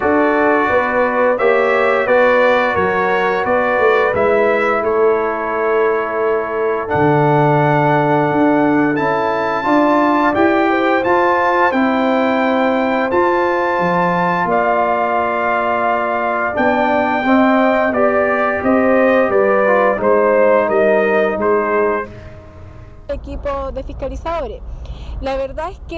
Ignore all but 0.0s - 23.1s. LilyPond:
<<
  \new Staff \with { instrumentName = "trumpet" } { \time 4/4 \tempo 4 = 87 d''2 e''4 d''4 | cis''4 d''4 e''4 cis''4~ | cis''2 fis''2~ | fis''4 a''2 g''4 |
a''4 g''2 a''4~ | a''4 f''2. | g''2 d''4 dis''4 | d''4 c''4 dis''4 c''4 | }
  \new Staff \with { instrumentName = "horn" } { \time 4/4 a'4 b'4 cis''4 b'4 | ais'4 b'2 a'4~ | a'1~ | a'2 d''4. c''8~ |
c''1~ | c''4 d''2.~ | d''4 dis''4 d''4 c''4 | b'4 c''4 ais'4 gis'4 | }
  \new Staff \with { instrumentName = "trombone" } { \time 4/4 fis'2 g'4 fis'4~ | fis'2 e'2~ | e'2 d'2~ | d'4 e'4 f'4 g'4 |
f'4 e'2 f'4~ | f'1 | d'4 c'4 g'2~ | g'8 f'8 dis'2. | }
  \new Staff \with { instrumentName = "tuba" } { \time 4/4 d'4 b4 ais4 b4 | fis4 b8 a8 gis4 a4~ | a2 d2 | d'4 cis'4 d'4 e'4 |
f'4 c'2 f'4 | f4 ais2. | b4 c'4 b4 c'4 | g4 gis4 g4 gis4 | }
>>